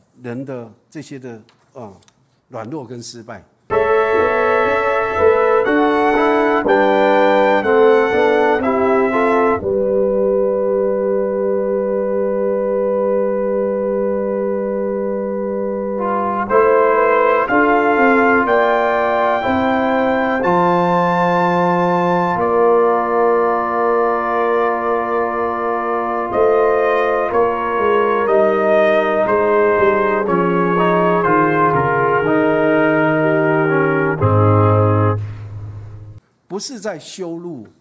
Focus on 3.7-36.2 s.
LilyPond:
<<
  \new Staff \with { instrumentName = "trumpet" } { \time 4/4 \tempo 4 = 61 e''2 fis''4 g''4 | fis''4 e''4 d''2~ | d''1~ | d''4 c''4 f''4 g''4~ |
g''4 a''2 d''4~ | d''2. dis''4 | cis''4 dis''4 c''4 cis''4 | c''8 ais'2~ ais'8 gis'4 | }
  \new Staff \with { instrumentName = "horn" } { \time 4/4 cis''4. b'8 a'4 b'4 | a'4 g'8 a'8 b'2~ | b'1~ | b'4 c''8 b'8 a'4 d''4 |
c''2. ais'4~ | ais'2. c''4 | ais'2 gis'2~ | gis'2 g'4 dis'4 | }
  \new Staff \with { instrumentName = "trombone" } { \time 4/4 a'2 fis'8 e'8 d'4 | c'8 d'8 e'8 f'8 g'2~ | g'1~ | g'8 f'8 e'4 f'2 |
e'4 f'2.~ | f'1~ | f'4 dis'2 cis'8 dis'8 | f'4 dis'4. cis'8 c'4 | }
  \new Staff \with { instrumentName = "tuba" } { \time 4/4 a8 b8 cis'8 a8 d'4 g4 | a8 b8 c'4 g2~ | g1~ | g4 a4 d'8 c'8 ais4 |
c'4 f2 ais4~ | ais2. a4 | ais8 gis8 g4 gis8 g8 f4 | dis8 cis8 dis2 gis,4 | }
>>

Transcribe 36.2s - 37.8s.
不是在修路